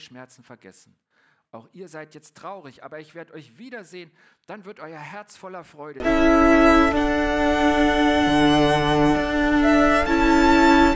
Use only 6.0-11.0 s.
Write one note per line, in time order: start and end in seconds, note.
6.00 6.92 C#4
6.00 6.91 E4
6.00 10.93 A4
6.00 6.93 E5
6.91 10.04 D4
6.91 8.26 D4
6.91 9.62 F#5
8.26 9.15 D3
9.15 10.04 D4
9.62 10.05 E5
10.05 10.95 C#4
10.05 10.96 E4
10.05 10.95 A5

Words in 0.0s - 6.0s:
Schmerzen vergessen. Auch ihr seid jetzt traurig, aber ich werde euch wiedersehen, dann wird euer Herz voller Freude